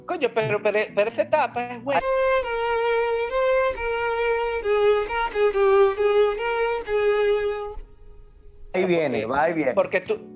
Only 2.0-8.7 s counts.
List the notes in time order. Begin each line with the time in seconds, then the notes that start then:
2.00 C5
2.42 A#4
3.29 C5
3.76 A#4
4.62 G#4
5.08 A#4
5.33 G#4
5.53 G4
5.96 G#4
6.37 A#4
6.86 G#4